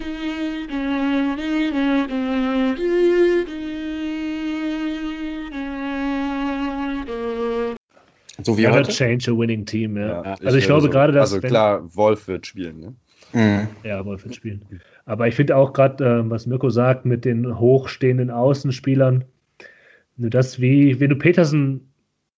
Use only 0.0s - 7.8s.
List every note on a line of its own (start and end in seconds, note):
0.00 0.68 D#4
0.69 1.37 C#4
1.37 1.72 D#4
1.72 2.06 C#4
2.09 2.76 C4
2.76 3.45 F4
3.46 5.51 D#4
5.51 7.06 C#4
7.07 7.76 A#3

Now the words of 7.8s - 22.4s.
So wie heute? Change a winning team, ja. ja also ich, ich glaube so, gerade, dass. Also klar, Wolf wird spielen, ne? Mhm. Ja, Wolf wird spielen. Aber ich finde auch gerade, äh, was Mirko sagt, mit den hochstehenden Außenspielern, nur das wie, wenn du Petersen